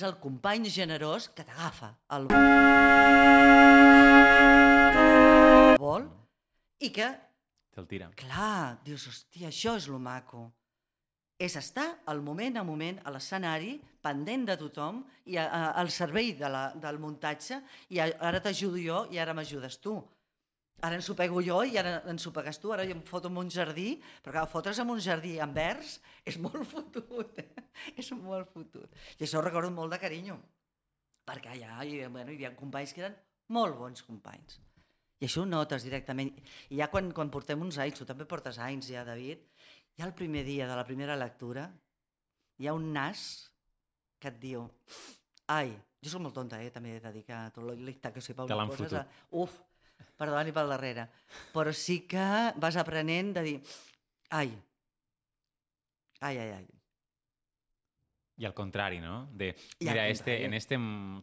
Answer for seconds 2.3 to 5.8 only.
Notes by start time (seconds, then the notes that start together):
2.30 C#4 G#4 F5
4.93 C4 D#4 D#5